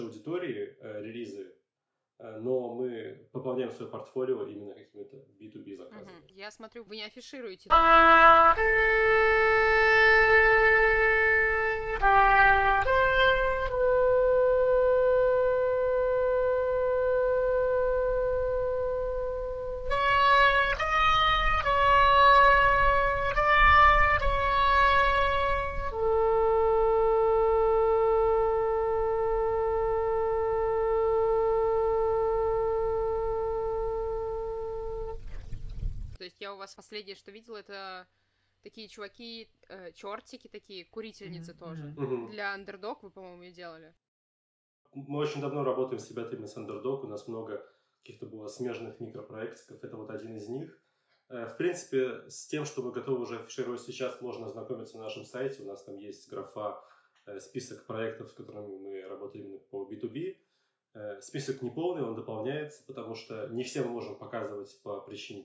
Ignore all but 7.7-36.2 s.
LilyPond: \new Staff \with { instrumentName = "oboe" } { \time 4/4 \tempo 4 = 70 e'4 a'2.~ | a'4 g'4 c''4 b'4~ | b'1~ | b'2~ b'16 cis''4 dis''8.~ |
dis''16 cis''2 d''4 cis''8.~ | cis''4~ cis''16 a'2~ a'8.~ | a'1~ | a'1 | }